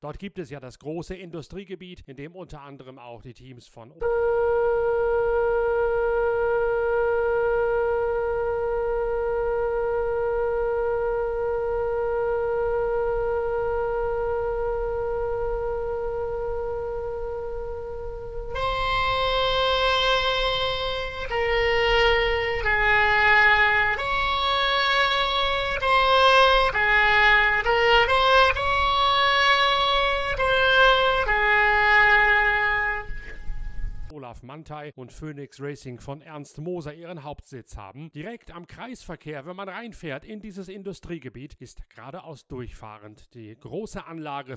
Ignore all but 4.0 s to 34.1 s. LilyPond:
\new Staff \with { instrumentName = "oboe" } { \time 4/4 \tempo 4 = 66 ais'1~ | ais'1~ | ais'1~ | ais'1 |
c''2. ais'4~ | ais'8 gis'4. cis''2 | c''4 gis'4 ais'8 c''8 cis''4~ | cis''4 c''4 gis'2 | }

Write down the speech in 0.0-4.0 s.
Dort gibt es ja das große Industriegebiet, in dem unter anderem auch die Teams von